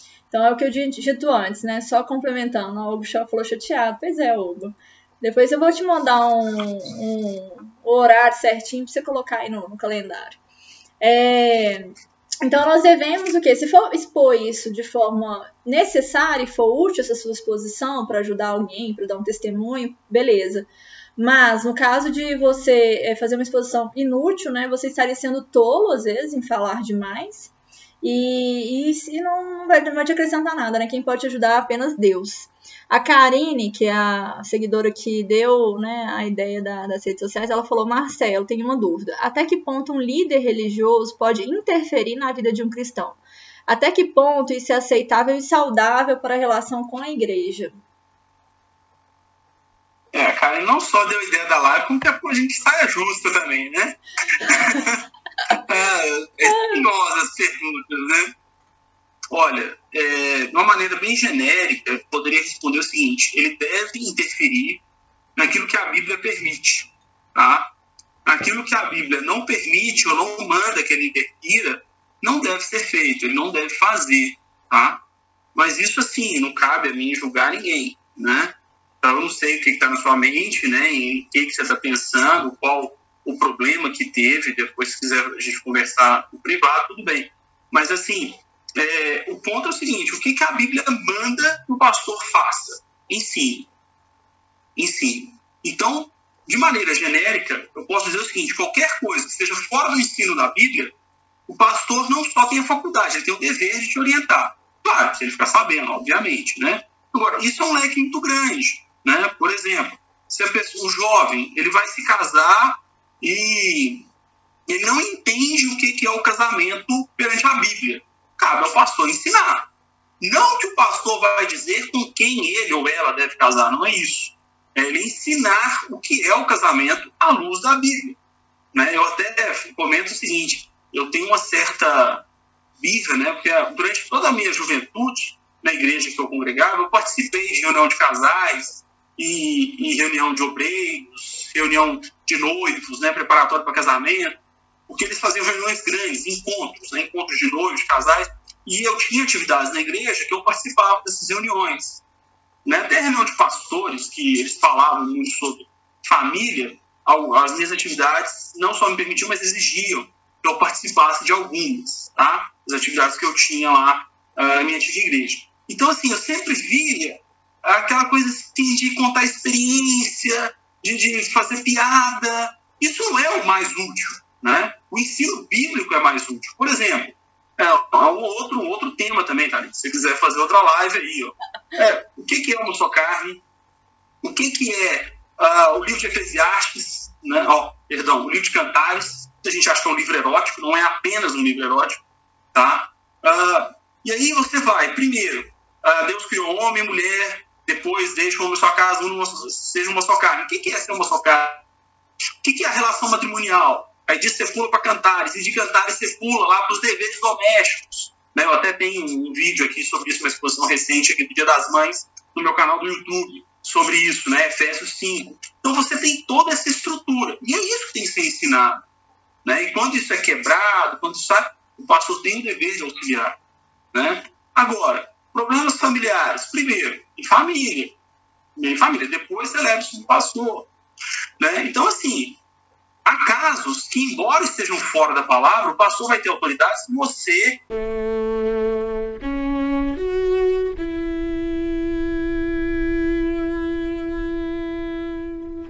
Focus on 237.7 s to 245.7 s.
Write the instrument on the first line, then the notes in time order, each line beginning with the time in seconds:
viola
237.70 A3
239.22 C#4
239.97 F#4
240.78 E4